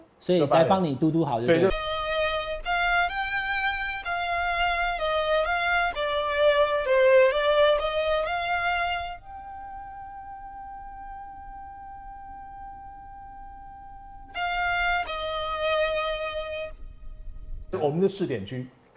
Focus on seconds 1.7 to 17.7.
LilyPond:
\new Staff \with { instrumentName = "violin" } { \time 4/4 \tempo 4 = 128 dis''2 f''4 g''4~ | g''4 f''2 dis''4 | f''4 d''2 c''4 | d''4 dis''4 f''2 |
g''1~ | g''1~ | g''2. f''4~ | f''8 dis''2.~ dis''8 | }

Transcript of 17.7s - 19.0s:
就我们的试点区，